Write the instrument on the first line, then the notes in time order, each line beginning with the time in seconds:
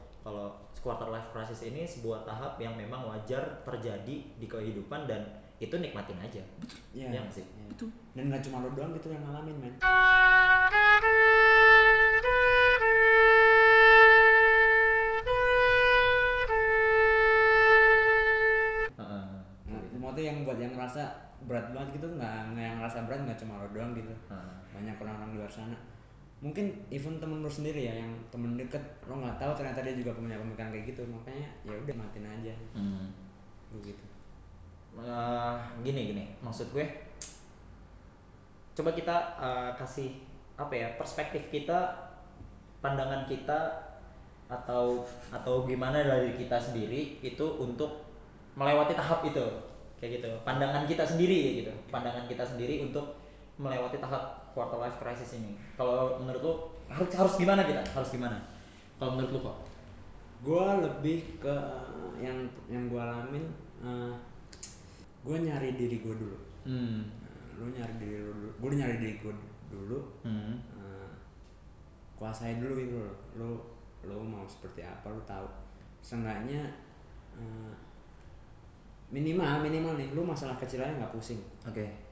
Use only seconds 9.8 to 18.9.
oboe
9.81 F#4
10.71 G#4
11.01 A4
12.23 B4
12.79 A4
15.25 B4
16.48 A4